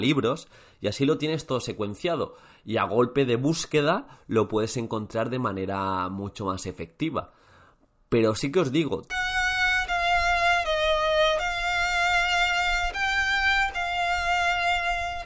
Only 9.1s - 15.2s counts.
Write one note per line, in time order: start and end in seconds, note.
9.10 9.87 F#5
9.88 10.65 F5
10.65 11.39 D#5
11.39 12.93 F5
12.93 13.70 G5
13.74 15.25 F5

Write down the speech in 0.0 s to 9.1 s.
libros, y así lo tienes todo secuenciado, y a golpe de búsqueda lo puedes encontrar de manera mucho más efectiva. Pero sí que os digo,